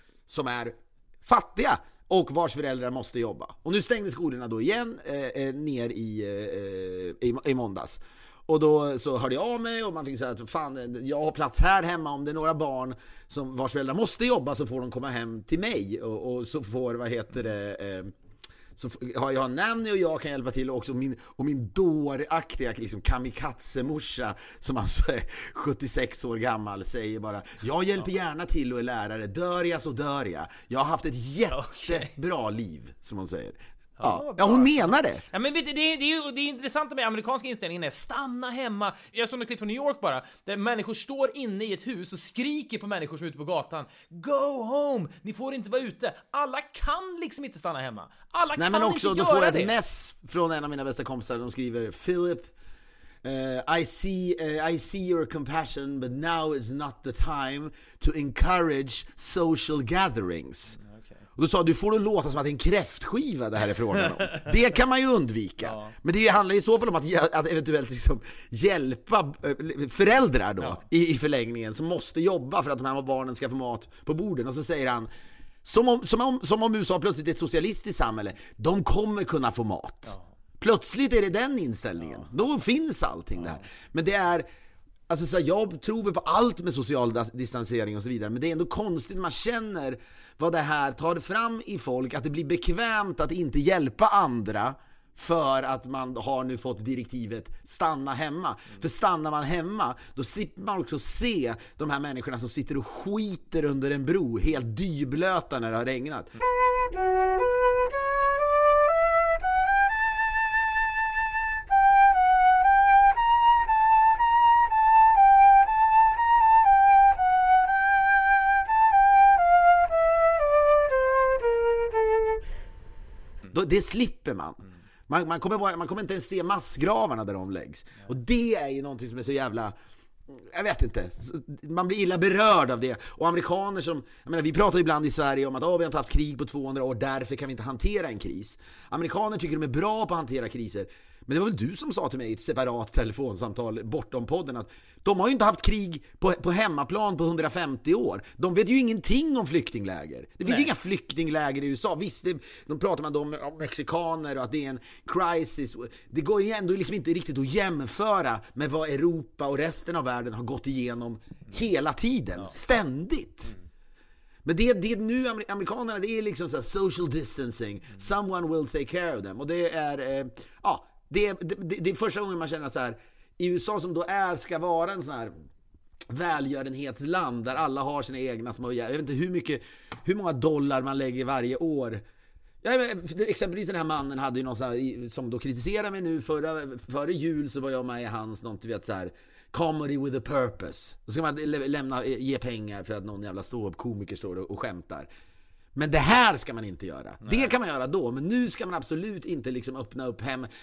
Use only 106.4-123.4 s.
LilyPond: \new Staff \with { instrumentName = "flute" } { \time 4/4 \tempo 4 = 120 b'4 fis'4 b'4 cis''4 | d''4 e''4 fis''8 g''8 a''4~ | a''2~ a''8 g''4 fis''8~ | fis''8 g''4 ais''4 a''4 ais''8~ |
ais''8 a''4 g''4 a''4 ais''8 | a''8 g''4 fis''4 g''4.~ | g''8 a''8 g''4 f''4 e''4 | d''4 c''4 ais'4 a'4 | }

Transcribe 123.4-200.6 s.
Då, det slipper man. Man, man, kommer bara, man kommer inte ens se massgravarna där de läggs. Och det är ju någonting som är så jävla jag vet inte, man blir illa berörd av det. Och amerikaner som, jag menar vi pratar ibland i Sverige om att oh, vi har inte haft krig på 200 år, därför kan vi inte hantera en kris. Amerikaner tycker de är bra på att hantera kriser. Men det var väl du som sa till mig i ett separat telefonsamtal bortom podden att de har ju inte haft krig på, på hemmaplan på 150 år. De vet ju ingenting om flyktingläger. Det finns ju inga flyktingläger i USA. Visst, det, de pratar man om, om mexikaner och att det är en crisis. Det går ju ändå liksom inte riktigt att jämföra med vad Europa och resten av världen har gått igenom hela tiden, ständigt. Men det, det nu amer- amerikanerna, det är liksom så social distancing, someone will take care of them. Och det är, eh, ja, det, det, det, det är första gången man känner så här, i USA som då är, ska vara en sån här välgörenhetsland där alla har sina egna små, jag vet inte hur mycket, hur många dollar man lägger varje år. Ja, men, exempelvis den här mannen hade ju någon sån här, som då kritiserar mig nu, förra, före jul så var jag med i hans, något du vet så här comedy with a purpose. Då ska man lämna, ge pengar för att någon jävla ståuppkomiker står och, och skämtar. Men det här ska man inte göra. Det kan man göra då, men nu ska man absolut inte liksom öppna upp hem.